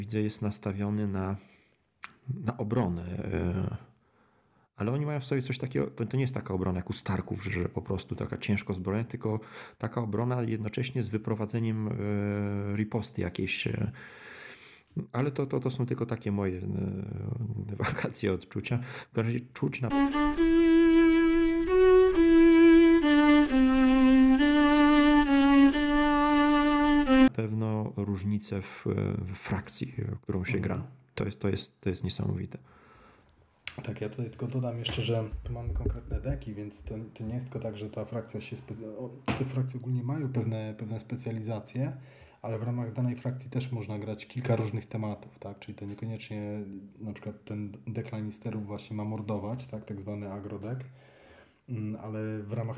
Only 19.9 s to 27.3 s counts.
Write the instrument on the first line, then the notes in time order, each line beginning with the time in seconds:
viola
19.90 C#4
20.12 D4
20.37 E4
21.67 F#4
22.15 E4
23.02 D4
23.49 C4
24.38 D4
25.25 C#4
25.73 D4
27.06 C4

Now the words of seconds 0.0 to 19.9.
widzę, jest nastawiony na, na obronę ale oni mają w sobie coś takiego, to, to nie jest taka obrona jak u Starków, że, że po prostu taka ciężko zbrojna, tylko taka obrona jednocześnie z wyprowadzeniem e, riposty jakiejś. Ale to, to, to są tylko takie moje wakacje odczucia. W każdym razie czuć na